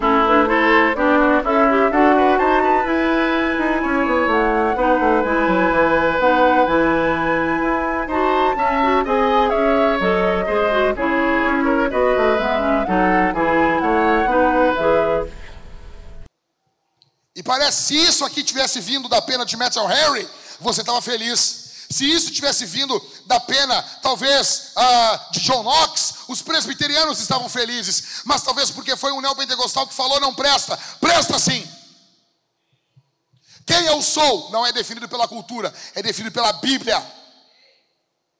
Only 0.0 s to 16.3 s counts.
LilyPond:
<<
  \new Staff \with { instrumentName = "flute" } { \time 4/4 \tempo 4 = 126 a'8 b'8 c''4 d''4 e''4 | fis''4 a''4 gis''2~ | gis''4 fis''2 gis''4~ | gis''4 fis''4 gis''2~ |
gis''4 a''2 gis''4 | e''4 dis''2 cis''4~ | cis''4 dis''4 e''4 fis''4 | gis''4 fis''2 e''4 | }
  \new Staff \with { instrumentName = "oboe" } { \time 4/4 e'4 a'4 g'8 fis'8 e'4 | a'8 b'8 c''8 b'2~ b'8 | cis''2 b'2~ | b'1~ |
b'4 c''4 e''4 dis''4 | cis''2 c''4 gis'4~ | gis'8 ais'8 b'2 a'4 | gis'4 cis''4 b'2 | }
  \new Staff \with { instrumentName = "clarinet" } { \time 4/4 cis'8 d'8 e'4 d'4 a'8 g'8 | fis'2 e'2~ | e'2 dis'4 e'4~ | e'4 dis'4 e'2~ |
e'4 fis'4 cis'8 fis'8 gis'4~ | gis'4 a'4 gis'8 fis'8 e'4~ | e'4 fis'4 b8 cis'8 dis'4 | e'2 dis'4 gis'4 | }
  \new Staff \with { instrumentName = "bassoon" } { \time 4/4 a2 b4 cis'4 | d'4 dis'4 e'4. dis'8 | cis'8 b8 a4 b8 a8 gis8 fis8 | e4 b4 e2 |
e'4 dis'4 cis'4 c'4 | cis'4 fis4 gis4 cis4 | cis'4 b8 a8 gis4 fis4 | e4 a4 b4 e4 | }
>>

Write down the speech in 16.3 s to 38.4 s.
E parece, se isso aqui tivesse vindo da pena de Metal Harry, você estava feliz. Se isso tivesse vindo da pena, talvez, uh, de John Knox, os presbiterianos estavam felizes. Mas talvez porque foi um neopentecostal que falou, não presta. Presta sim. Quem eu sou não é definido pela cultura, é definido pela Bíblia.